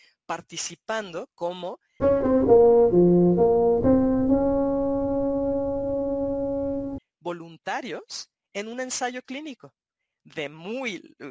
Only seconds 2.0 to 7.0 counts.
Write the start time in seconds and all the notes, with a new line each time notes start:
2.01 C#4
2.23 C4
2.47 A#3
2.91 F3
3.37 A#3
3.83 C4
4.28 C#4